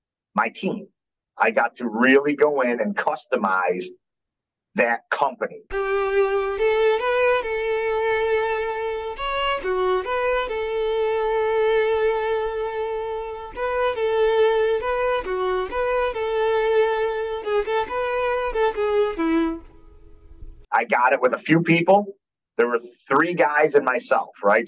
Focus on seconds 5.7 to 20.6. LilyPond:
\new Staff \with { instrumentName = "violin" } { \time 4/4 \tempo 4 = 138 g'2 a'4 b'4 | a'1 | cis''4 fis'4 b'4 a'4~ | a'1~ |
a'2 b'4 a'4~ | a'4 b'4 fis'4 b'4 | a'2. gis'8 a'8 | b'4. a'8 gis'4 e'4 | }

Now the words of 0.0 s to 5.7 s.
my team. I got to really go in and customize that company.